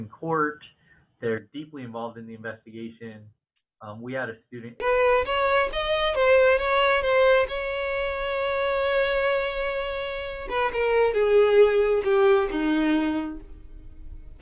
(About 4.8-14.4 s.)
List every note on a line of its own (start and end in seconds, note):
4.80 5.24 B4
5.25 5.69 C#5
5.72 6.15 D#5
6.15 6.58 C5
6.58 7.02 C#5
7.02 7.46 C5
7.48 10.48 C#5
10.49 10.71 B4
10.73 11.13 A#4
11.13 12.02 G#4
12.04 12.48 G4
12.51 13.39 D#4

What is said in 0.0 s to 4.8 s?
in court. They're deeply involved in the investigation. Um, we had a student,